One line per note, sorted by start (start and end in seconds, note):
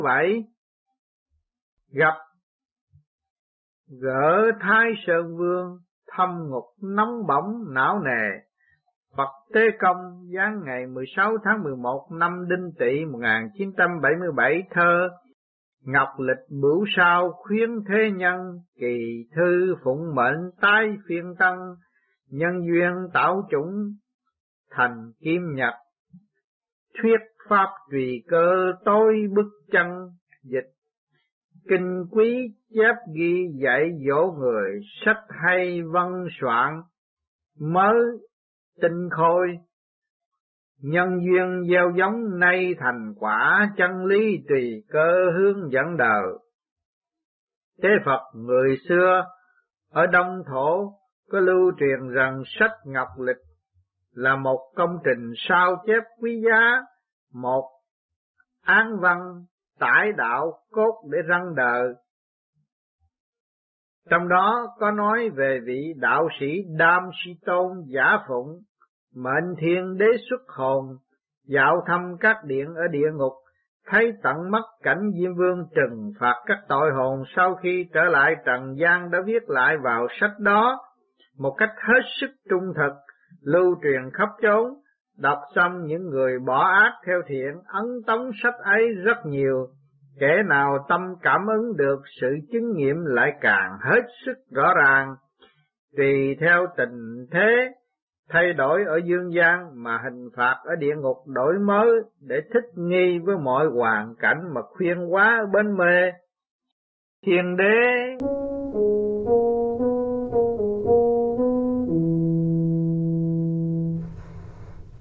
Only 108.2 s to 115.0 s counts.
108.20 108.72 C#4
108.72 109.25 G#3
109.26 109.78 A#3
109.78 110.31 B3
110.31 110.57 A#3
110.57 110.83 G#3
110.85 111.36 A#3
111.36 111.87 B3
111.87 113.98 E3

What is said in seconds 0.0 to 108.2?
bảy, Gặp Gỡ Thái Sơn Vương, Thâm ngục nóng bỏng, não nề. Phật Tế Công, giáng ngày 16 tháng 11 năm Đinh Tỵ 1977 thơ Ngọc lịch bửu sao khuyến thế nhân, Kỳ thư phụng mệnh tái phiên tăng, Nhân duyên tạo chủng, thành kim nhật Thuyết pháp tùy cơ tôi bức chân dịch Kinh quý chép ghi dạy dỗ người Sách hay văn soạn mới tinh khôi Nhân duyên gieo giống nay thành quả chân lý tùy cơ hướng dẫn đời. Thế Phật người xưa, ở Đông Thổ, có lưu truyền rằng sách Ngọc Lịch là một công trình sao chép quý giá, một án văn tải đạo cốt để răng đời. Trong đó có nói về vị đạo sĩ Đam Si Tôn giả phụng mệnh thiên đế xuất hồn, dạo thăm các điện ở địa ngục, thấy tận mắt cảnh Diêm Vương trừng phạt các tội hồn sau khi trở lại trần gian đã viết lại vào sách đó một cách hết sức trung thực, lưu truyền khắp chốn, đọc xong những người bỏ ác theo thiện ấn tống sách ấy rất nhiều, kẻ nào tâm cảm ứng được sự chứng nghiệm lại càng hết sức rõ ràng, tùy theo tình thế thay đổi ở dương gian mà hình phạt ở địa ngục đổi mới để thích nghi với mọi hoàn cảnh mà khuyên quá bên mê. Thiên đế